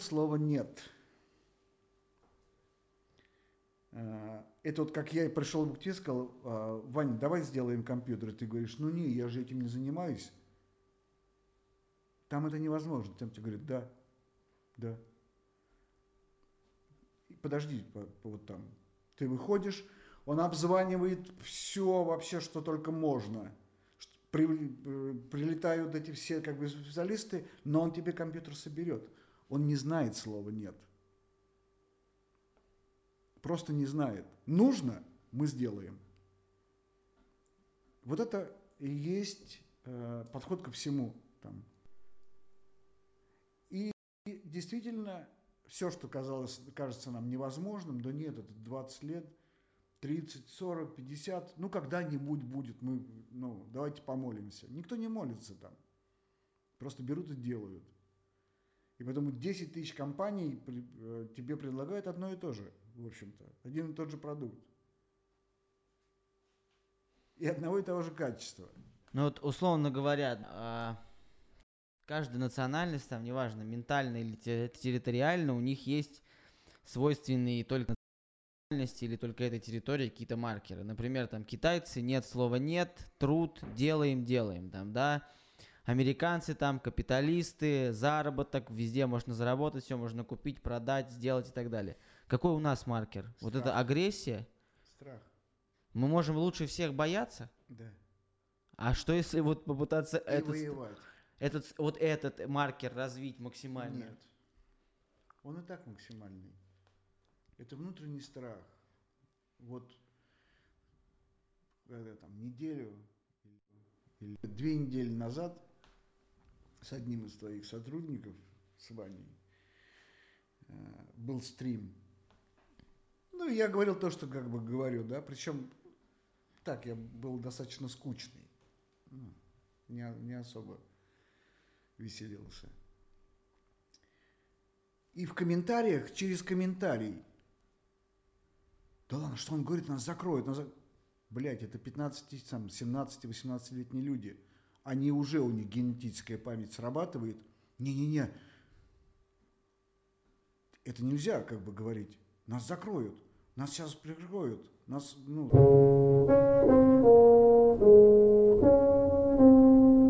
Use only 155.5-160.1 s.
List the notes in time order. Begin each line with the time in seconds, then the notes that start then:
155.52 C#3
156.27 C#4
156.67 C4
157.02 A#3
157.80 G#3
158.61 C#4
159.37 C4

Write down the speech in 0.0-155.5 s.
слова «нет». А, это вот как я пришел к тебе и сказал, «А, Ваня, давай сделаем компьютер. И ты говоришь, ну не, я же этим не занимаюсь. Там это невозможно. Там тебе говорят, да, да. Подожди, вот там. Ты выходишь, он обзванивает все вообще, что только можно– при, э, прилетают эти все как бы специалисты, но он тебе компьютер соберет. Он не знает слова «нет». Просто не знает. Нужно, мы сделаем. Вот это и есть э, подход ко всему. Там. И действительно, все, что казалось, кажется нам невозможным, да нет, это 20 лет– 30, 40, 50, ну когда-нибудь будет, мы, ну давайте помолимся. Никто не молится там, просто берут и делают. И поэтому 10 тысяч компаний э, тебе предлагают одно и то же, в общем-то, один и тот же продукт. И одного и того же качества. Ну вот, условно говоря, а, каждая национальность, там, неважно, ментально или территориально, у них есть свойственные только или только этой территории какие-то маркеры. Например, там китайцы нет слова нет, труд, делаем, делаем, там, да. Американцы там капиталисты, заработок, везде можно заработать, все можно купить, продать, сделать и так далее. Какой у нас маркер? Страх. Вот это агрессия? Страх. Мы можем лучше всех бояться? Да. А что если вот попытаться и этот, воевать. этот вот этот маркер развить максимально? Нет. Он и так максимальный. Это внутренний страх. Вот когда там неделю или две недели назад с одним из твоих сотрудников, с Ваней, э, был стрим. Ну, я говорил то, что как бы говорю, да, причем так, я был достаточно скучный, ну, не, не особо веселился. И в комментариях, через комментарий– да ладно, что он говорит, нас закроют. Нас... Блять, это 15, там, 17-18-летние люди. Они уже, у них генетическая память срабатывает. Не-не-не, это нельзя как бы говорить. Нас закроют, нас сейчас прикроют, нас ну,